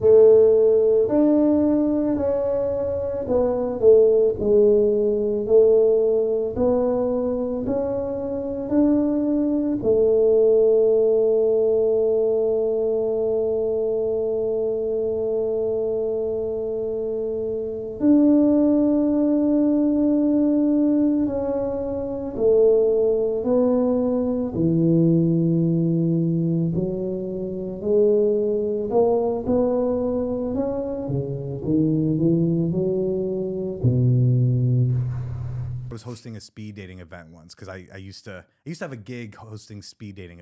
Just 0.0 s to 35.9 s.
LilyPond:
\new Staff \with { instrumentName = "tuba" } { \time 4/4 \tempo 4 = 55 a4 d'4 cis'4 b8 a8 | gis4 a4 b4 cis'4 | d'4 a2.~ | a1~ |
a8 d'2. cis'8~ | cis'8 a4 b4 e4.~ | e8 fis4 gis4 ais8 b4 | cis'8 cis8 dis8 e8 fis4 b,4 | }